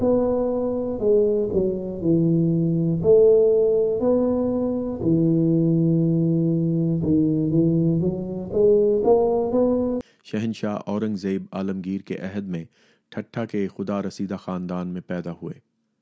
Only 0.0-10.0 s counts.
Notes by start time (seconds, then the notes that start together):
0.00 B3
0.99 G#3
1.52 F#3
2.01 E3
3.02 A3
4.00 B3
5.01 E3
7.02 D#3
7.50 E3
8.00 F#3
8.52 G#3
9.04 A#3
9.51 B3